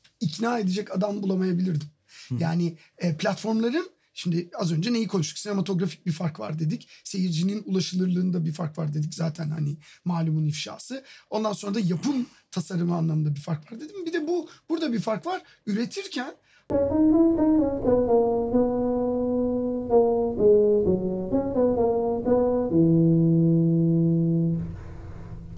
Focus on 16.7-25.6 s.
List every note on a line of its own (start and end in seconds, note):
16.70 16.90 C#4
16.90 17.12 D#4
17.12 17.36 E4
17.37 17.58 D#4
17.58 17.81 C#4
17.85 18.07 B3
18.07 18.51 A#3
18.51 19.90 B3
19.90 20.36 A#3
20.38 20.84 G#3
20.85 21.31 F#3
21.31 21.54 C#4
21.54 21.76 B3
21.76 22.23 A#3
22.25 22.70 B3
22.70 24.56 E3